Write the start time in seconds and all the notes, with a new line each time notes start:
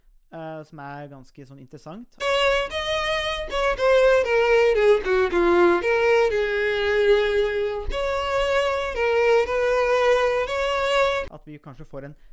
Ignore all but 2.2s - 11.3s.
2.20 C#5
2.70 D#5
3.50 C#5
3.77 C5
4.24 A#4
4.74 G#4
5.04 F#4
5.31 F4
5.82 A#4
6.30 G#4
7.91 C#5
8.94 A#4
9.46 B4
10.46 C#5